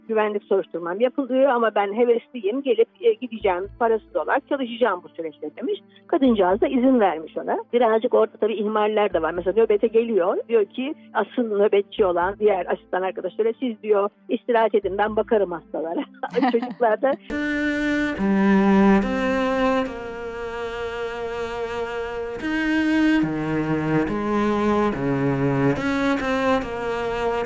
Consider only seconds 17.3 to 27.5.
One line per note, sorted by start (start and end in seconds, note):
17.30 18.15 D4
18.18 19.02 G3
19.02 19.85 C4
19.85 22.39 A#3
22.40 23.22 D#4
23.22 24.07 D#3
24.08 24.92 G#3
24.94 25.76 C#3
25.76 26.18 C#4
26.20 26.62 C4
26.62 27.45 A#3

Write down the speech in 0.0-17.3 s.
Güvenlik soruşturmam yapılıyor ama ben hevesliyim gelip e, gideceğim parasız olarak çalışacağım bu süreçte demiş. Kadıncağız da izin vermiş ona. Birazcık orada tabii ihmaller de var. Mesela nöbete geliyor. Diyor ki asıl nöbetçi olan diğer asistan arkadaşlara siz diyor istirahat edin ben bakarım hastalara. Çocuklar da